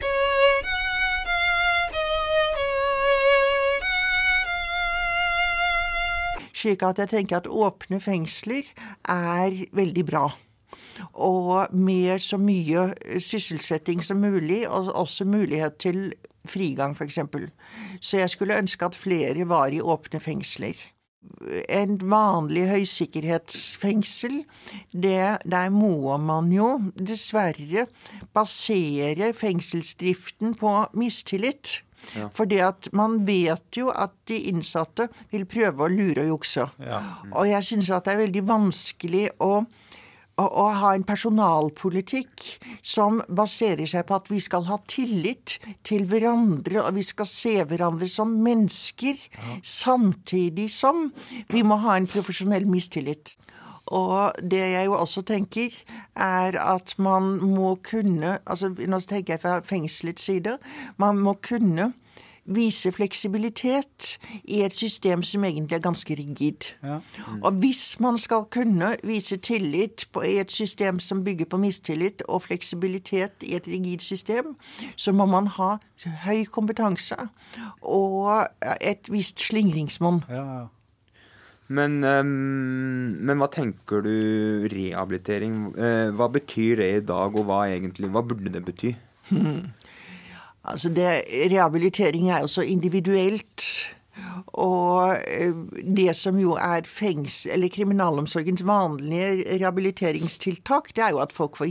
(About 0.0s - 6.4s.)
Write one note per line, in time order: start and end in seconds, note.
0.01 0.63 C#5
0.63 1.25 F#5
1.25 1.89 F5
1.93 2.55 D#5
2.55 3.81 C#5
3.81 4.44 F#5
4.44 6.36 F5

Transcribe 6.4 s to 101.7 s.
Slik at jeg tenker at åpne fengsler er veldig bra. Og med så mye sysselsetting som mulig, og også mulighet til frigang, f.eks. Så jeg skulle ønske at flere var i åpne fengsler. En vanlig høysikkerhetsfengsel, det, der må man jo dessverre basere fengselsdriften på mistillit. Ja. Fordi at man vet jo at de innsatte vil prøve å lure og jukse. Ja. Mm. Og jeg syns at det er veldig vanskelig å å, ha en personalpolitikk som baserer seg på at vi skal ha tillit til hverandre, og vi skal se hverandre som mennesker, ja. samtidig som vi må ha en profesjonell mistillit. Og det jeg jo også tenker, er at man må kunne altså Nå tenker jeg fra fengselets side. Man må kunne vise fleksibilitet i et system som egentlig er ganske rigid. Ja. Mm. Og hvis man skal kunne vise tillit på, i et system som bygger på mistillit, og fleksibilitet i et rigid system, så må man ha høy kompetanse og et visst slingringsmonn. Ja, men, um, men, hva tenker du rehabilitering? Uh, hva betyr det i dag, og hva egentlig, hva burde det bety? Hmm. Altså det, rehabilitering er jo så individuelt. Og eh, det som jo er fengs, eller kriminalomsorgens vanlige rehabiliteringstiltak, det er jo at folk får